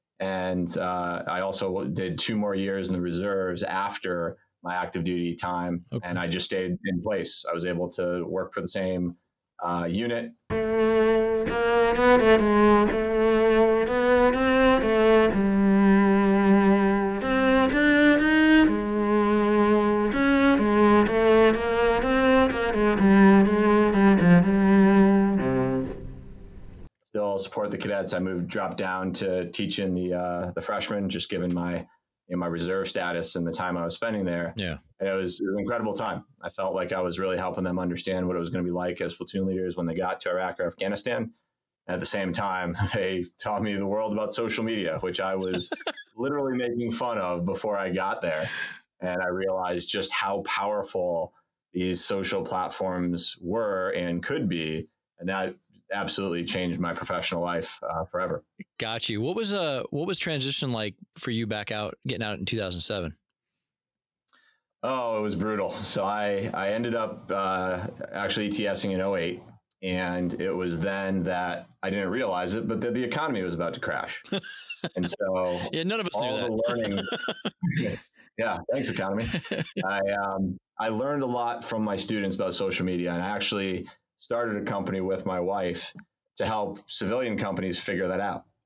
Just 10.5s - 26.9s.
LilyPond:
\new Staff \with { instrumentName = "cello" } { \time 4/4 \tempo 4 = 125 a2 ais4 b8 a8 | gis4 a2 b4 | c'4 a4 g2~ | g2 c'4 d'4 |
dis'4 gis2. | cis'4 gis4 a4 ais4 | c'4 ais8 gis8 g4 gis4 | g8 f8 g2 c4 | }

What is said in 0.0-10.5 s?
and uh, I also did two more years in the reserves after my active duty time, okay. and I just stayed in place. I was able to work for the same uh, unit,